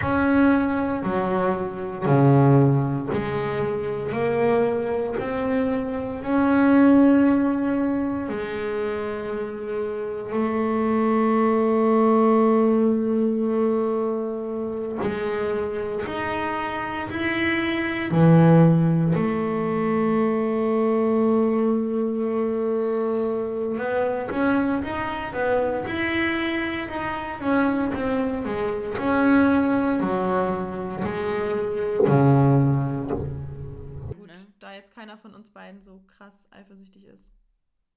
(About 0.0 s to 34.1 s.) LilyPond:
\new Staff \with { instrumentName = "double bass" } { \time 4/4 \tempo 4 = 58 cis'4 fis4 cis4 gis4 | ais4 c'4 cis'2 | gis2 a2~ | a2~ a8 gis4 dis'8~ |
dis'8 e'4 e4 a4.~ | a2. b8 cis'8 | dis'8 b8 e'4 dis'8 cis'8 c'8 gis8 | cis'4 fis4 gis4 cis4 | }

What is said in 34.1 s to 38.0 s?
Ja, gut, ne? da jetzt keiner von uns beiden so krass eifersüchtig ist,